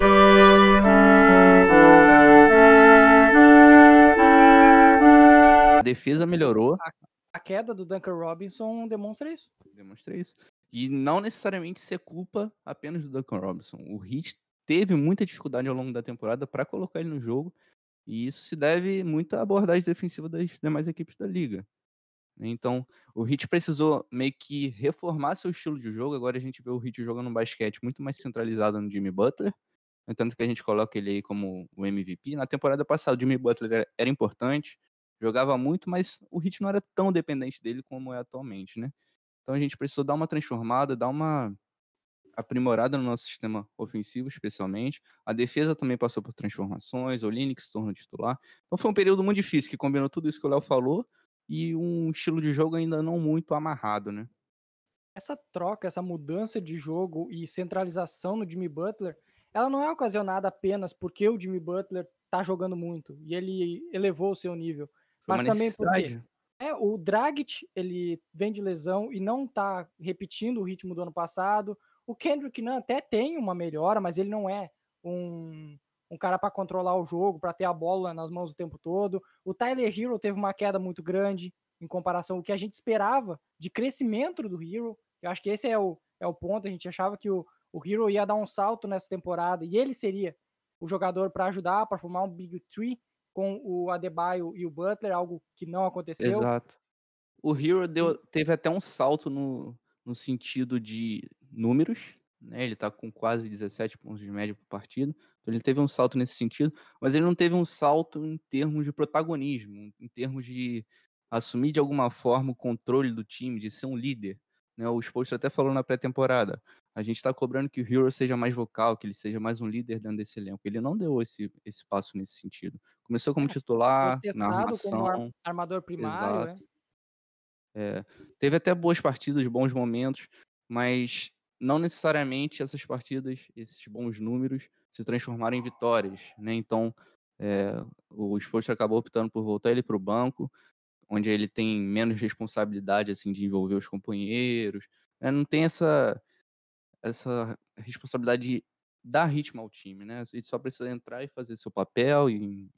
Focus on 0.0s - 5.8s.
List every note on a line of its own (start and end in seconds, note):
0.00 1.25 G3
0.00 0.79 G4
0.00 0.82 B4
0.00 0.82 D5
0.82 1.68 C#4
0.82 5.81 A4
0.82 1.65 E5
1.26 1.67 F#3
1.67 2.06 E3
1.67 2.50 D4
1.67 2.48 F#5
2.06 2.47 D3
2.48 3.31 A3
2.48 3.30 C#4
2.48 3.32 E5
3.30 4.14 D4
3.30 4.15 D4
3.30 4.16 F#5
4.14 4.99 C#4
4.14 4.98 E4
4.14 5.00 G5
4.99 5.81 D4
4.99 5.81 F#5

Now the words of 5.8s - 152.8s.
defesa melhorou, A queda do Duncan Robinson demonstra isso. demonstra isso. E não necessariamente ser culpa apenas do Duncan Robinson. O Heat teve muita dificuldade ao longo da temporada para colocar ele no jogo, e isso se deve muito à abordagem defensiva das demais equipes da liga. Então, o Heat precisou meio que reformar seu estilo de jogo. Agora a gente vê o Heat jogando um basquete muito mais centralizado no Jimmy Butler. Tanto que a gente coloca ele aí como o MVP. Na temporada passada, o Jimmy Butler era, importante, jogava muito, mas o Heat não era tão dependente dele como é atualmente, né? Então a gente precisou dar uma transformada, dar uma aprimorada no nosso sistema ofensivo, especialmente. A defesa também passou por transformações, o Linux se tornou titular. Então foi um período muito difícil, que combinou tudo isso que o Léo falou e um estilo de jogo ainda não muito amarrado, né? Essa troca, essa mudança de jogo e centralização no Jimmy Butler, ela não é ocasionada apenas porque o Jimmy Butler tá jogando muito e ele elevou o seu nível. Foi Mas também porque-. É, o Dragic, ele vem de lesão e não tá repetindo o ritmo do ano passado. O Kendrick Nunn até tem uma melhora, mas ele não é um, um cara para controlar o jogo, para ter a bola nas mãos o tempo todo. O Tyler Hero teve uma queda muito grande em comparação ao que a gente esperava de crescimento do Hero. Eu acho que esse é o, é o ponto. A gente achava que o, o Hero ia dar um salto nessa temporada e ele seria o jogador para ajudar, para formar um Big Tree com o Adebayo e o Butler, algo que não aconteceu. Exato. O Hero deu, teve até um salto no, no sentido de números, né? Ele tá com quase 17 pontos de média por partida. Então ele teve um salto nesse sentido, mas ele não teve um salto em termos de protagonismo, em termos de assumir de alguma forma o controle do time, de ser um líder. Né? O Spolstra até falou na pré-temporada. A gente está cobrando que o Hero seja mais vocal, que ele seja mais um líder dentro desse elenco. Ele não deu esse, esse passo nesse sentido. Começou como titular, Foi na como armação. ar- armador primário, né? É, teve até boas partidas, bons momentos, mas não necessariamente essas partidas, esses bons números, se transformaram em vitórias, né? Então, é, o Spurs acabou optando por voltar ele para o banco, onde ele tem menos responsabilidade assim de envolver os companheiros, né? não tem essa essa responsabilidade de dar ritmo ao time, né? Ele só precisa entrar e fazer seu papel, em,